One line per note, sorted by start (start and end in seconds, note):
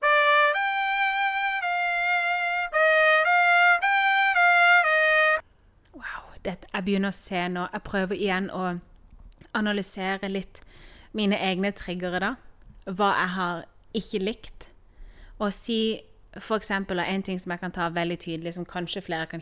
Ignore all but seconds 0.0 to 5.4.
0.01 0.54 D5
0.54 1.61 G5
1.61 2.70 F5
2.72 3.25 D#5
3.25 3.79 F5
3.81 4.34 G5
4.34 4.83 F5
4.83 5.37 D#5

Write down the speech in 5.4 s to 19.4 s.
Wow. Dette, jeg begynner å se nå Jeg prøver igjen å analysere litt mine egne triggere, da. hva jeg har ikke likt, og si eksempel, en ting som jeg kan ta veldig tydelig, som kanskje flere kan